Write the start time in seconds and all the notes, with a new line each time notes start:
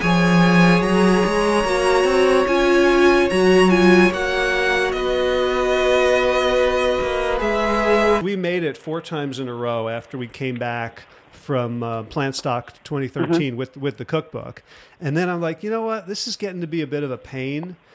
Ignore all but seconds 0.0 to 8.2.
0.00 F3 G#4 C#5 G#5
0.81 F#3 A#5
1.25 G#3
1.64 A#3 F#4
2.03 C4
2.47 C#4 F4 G#5
3.29 F#3 F#4 A#5
3.69 F4 G#5
4.10 A#3 F#4 F#5
4.91 B3 B4 D#5
7.01 A#3
7.38 G#3 G#4 E5